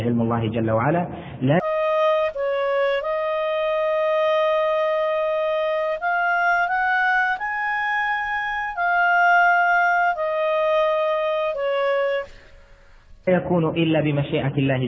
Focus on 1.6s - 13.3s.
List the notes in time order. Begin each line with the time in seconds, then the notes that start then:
1.60 D#5
2.34 C#5
3.01 D#5
6.00 F5
6.67 F#5
7.37 G#5
8.75 F5
10.15 D#5
11.54 C#5